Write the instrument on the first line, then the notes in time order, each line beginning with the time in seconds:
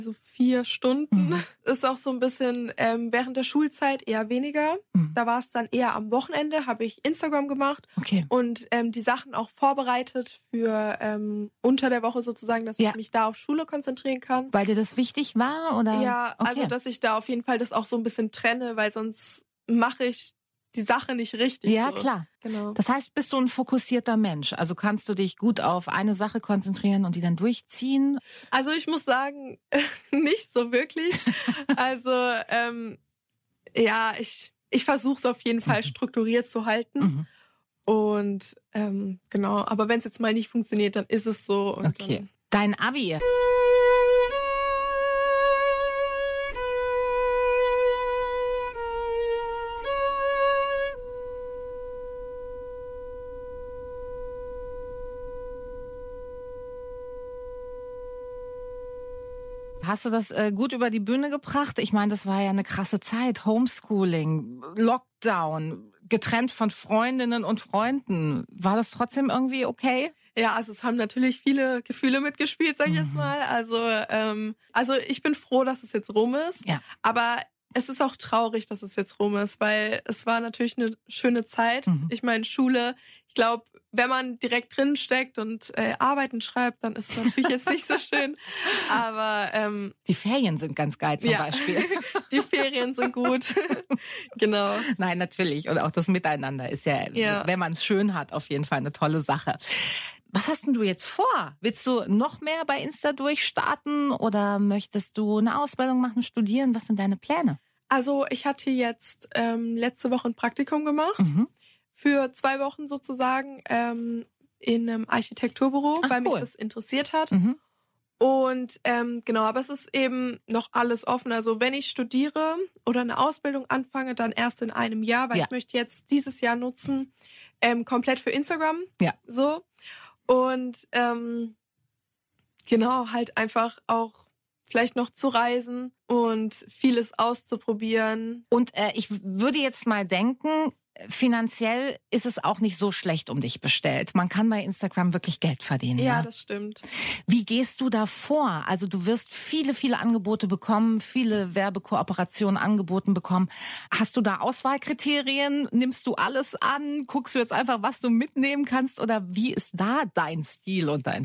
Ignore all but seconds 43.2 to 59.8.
violin
43.20 B4
44.30 C#5
46.54 B4
48.73 A#4
49.84 C#5
50.94 B4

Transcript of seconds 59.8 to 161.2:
hast du das äh, gut über die Bühne gebracht? Ich meine, das war ja eine krasse Zeit. Homeschooling, Lockdown, getrennt von Freundinnen und Freunden. War das trotzdem irgendwie okay? Ja, also es haben natürlich viele Gefühle mitgespielt, sag ich mhm. jetzt mal. Also, ähm, also ich bin froh, dass es jetzt rum ist. Ja. Aber es ist auch traurig, dass es jetzt rum ist, weil es war natürlich eine schöne Zeit. Mhm. Ich meine, Schule, ich glaube, wenn man direkt drin steckt und äh, Arbeiten schreibt, dann ist es natürlich jetzt nicht so schön. Aber ähm, die Ferien sind ganz geil zum ja. Beispiel. die Ferien sind gut. genau. Nein, natürlich. Und auch das Miteinander ist ja, ja. wenn man es schön hat, auf jeden Fall eine tolle Sache. Was hast denn du jetzt vor? Willst du noch mehr bei Insta durchstarten oder möchtest du eine Ausbildung machen, studieren? Was sind deine Pläne? Also ich hatte jetzt ähm, letzte Woche ein Praktikum gemacht. Mhm. Für zwei Wochen sozusagen ähm, in einem Architekturbüro, Ach, weil cool. mich das interessiert hat. Mhm. Und ähm, genau, aber es ist eben noch alles offen. Also wenn ich studiere oder eine Ausbildung anfange, dann erst in einem Jahr, weil ja. ich möchte jetzt dieses Jahr nutzen, ähm, komplett für Instagram. Ja. So. Und ähm, genau, halt einfach auch vielleicht noch zu reisen und vieles auszuprobieren. Und äh, ich würde jetzt mal denken, finanziell ist es auch nicht so schlecht um dich bestellt. Man kann bei Instagram wirklich Geld verdienen. Ja, ja, das stimmt. Wie gehst du da vor? Also du wirst viele, viele Angebote bekommen, viele Werbekooperationen angeboten bekommen. Hast du da Auswahlkriterien? Nimmst du alles an? Guckst du jetzt einfach, was du mitnehmen kannst? Oder wie ist da dein Stil und dein